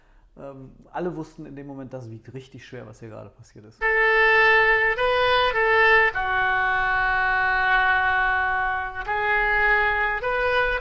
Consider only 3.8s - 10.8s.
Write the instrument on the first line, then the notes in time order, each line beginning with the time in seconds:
oboe
3.81 A4
4.97 B4
5.53 A4
6.14 F#4
9.06 G#4
10.22 B4